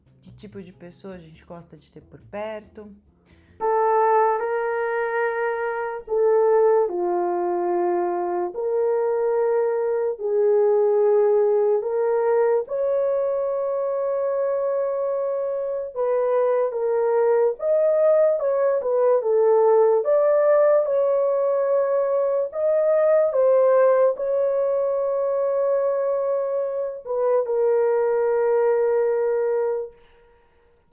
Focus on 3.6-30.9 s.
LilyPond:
\new Staff \with { instrumentName = "horn" } { \time 4/4 \tempo 4 = 73 a'4 ais'2 a'4 | f'2 ais'2 | gis'2 ais'4 cis''4~ | cis''2. b'4 |
ais'4 dis''4 cis''8 b'8 a'4 | d''4 cis''2 dis''4 | c''4 cis''2.~ | cis''8 b'8 ais'2. | }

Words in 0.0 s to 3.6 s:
que tipo de pessoa a gente gosta de ter por perto.